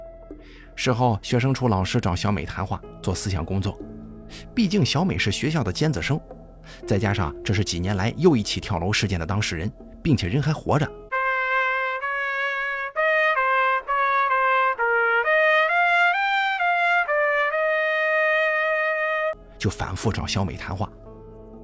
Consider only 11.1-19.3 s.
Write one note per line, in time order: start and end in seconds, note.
11.11 12.00 C5
12.00 12.92 C#5
12.95 13.35 D#5
13.35 13.81 C5
13.87 14.29 C#5
14.29 14.75 C5
14.78 15.24 A#4
15.24 15.68 D#5
15.68 16.13 F5
16.13 16.59 G5
16.59 17.05 F5
17.07 17.51 D5
17.51 19.33 D#5